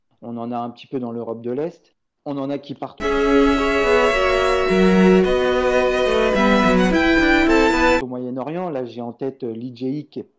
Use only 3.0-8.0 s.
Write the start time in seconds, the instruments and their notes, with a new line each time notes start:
3.00 viola C#4, cello C#4, violin G#4 E5
3.56 viola G#4, violin C#5
3.83 cello B3
4.10 cello A#3, viola F#4
4.68 cello F#3, violin A#4
5.24 cello B3, violin B4 D#5
6.05 cello A3
6.34 cello G3, viola B3, violin E5
6.64 cello F#3
6.77 violin F#5
6.91 cello E4, viola E4, violin G5
7.19 cello D4
7.46 cello C4, violin A4 A5
7.71 cello B3, violin B4